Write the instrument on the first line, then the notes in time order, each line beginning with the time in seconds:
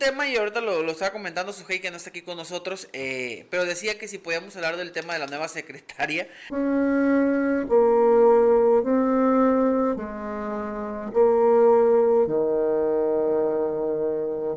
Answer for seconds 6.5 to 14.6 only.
bassoon
6.50 C#4
7.69 A#3
8.83 C4
9.96 G#3
11.13 A#3
12.26 D#3